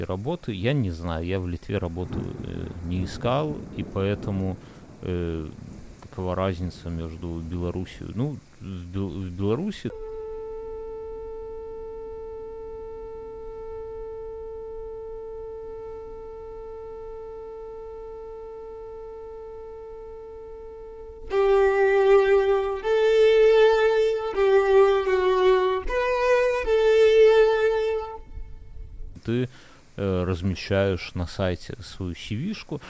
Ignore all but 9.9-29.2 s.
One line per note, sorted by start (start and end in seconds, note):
9.90 21.29 A4
21.30 22.81 G4
22.81 24.33 A4
24.34 25.06 G4
25.06 25.82 F#4
25.88 26.64 B4
26.64 28.16 A4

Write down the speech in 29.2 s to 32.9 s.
ты э, размещаешь на сайте свою cv